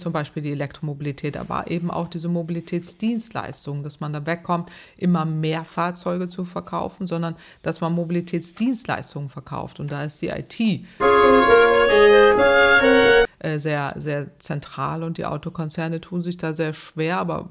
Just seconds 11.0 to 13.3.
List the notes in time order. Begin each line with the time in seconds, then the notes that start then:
11.00 C#4 F4 G#4 C#5
11.22 C4
11.47 A#3 A#4
11.70 C#5
11.88 G#3 G#4 D#5
12.11 C5
12.36 C#4 C#5 F5
12.80 C4 A#4 F#5
13.03 A#3